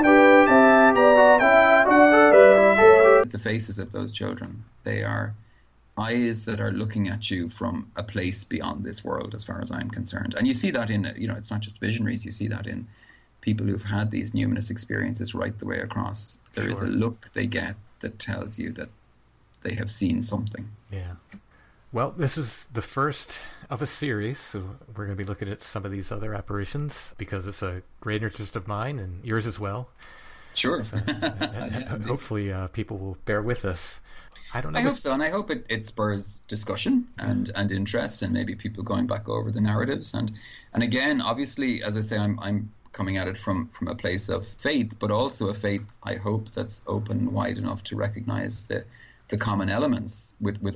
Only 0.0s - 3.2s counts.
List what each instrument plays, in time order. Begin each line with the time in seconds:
0.00 tuba D4, horn B4, trumpet G5
0.06 trombone G4
0.46 tuba C4, horn E5, trumpet A5
0.94 tuba B3, horn D5, trumpet A#5
1.15 trombone F#4
1.38 tuba C#4, trombone E4, horn E5, trumpet G5
1.85 tuba D4, trombone F#4, horn D5, trumpet F#5
2.11 trombone A4
2.31 tuba G3, trombone B4, trumpet E5
2.56 trombone E4
2.77 tuba A3, trombone A4, horn C#5
3.03 trombone G4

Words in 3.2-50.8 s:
at the faces of those children. They are eyes that are looking at you from a place beyond this world, as far as I'm concerned. And you see that in, you know, it's not just visionaries, you see that in people who've had these numinous experiences right the way across. There sure. is a look they get that tells you that they have seen something. Yeah. Well, this is the first of a series, so we're going to be looking at some of these other apparitions because it's a great interest of mine and yours as well. Sure. So, and, and hopefully, uh, people will bear with us. I don't know. I hope so, and I hope it, it spurs discussion and, and interest, and maybe people going back over the narratives. And and again, obviously, as I say, I'm I'm coming at it from from a place of faith, but also a faith I hope that's open wide enough to recognize the the common elements with, with